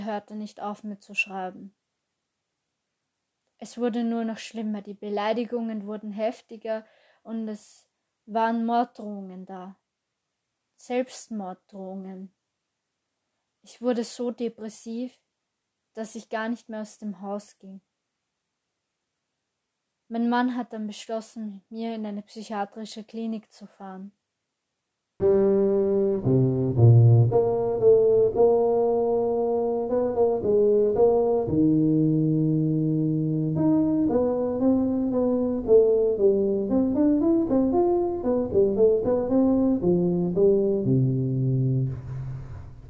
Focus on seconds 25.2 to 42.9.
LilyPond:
\new Staff \with { instrumentName = "tuba" } { \time 4/4 \tempo 4 = 115 g2 c4 ais,4 | ais4 a4 ais2~ | ais4 b8 ais8 gis4 ais4 | dis1 |
dis'4 b4 c'4 b4 | a4 g4 c'8 d'8 e'8 c'8 | f'4 b8 g8 a8 b8 c'4 | f4 g4 c2 | }